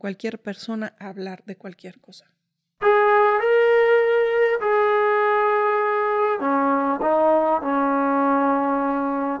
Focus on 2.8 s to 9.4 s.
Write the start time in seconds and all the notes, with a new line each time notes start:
2.82 G#4
3.40 A#4
4.60 G#4
6.40 C#4
7.01 D#4
7.61 C#4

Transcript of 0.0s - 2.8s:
cualquier persona a hablar de cualquier cosa.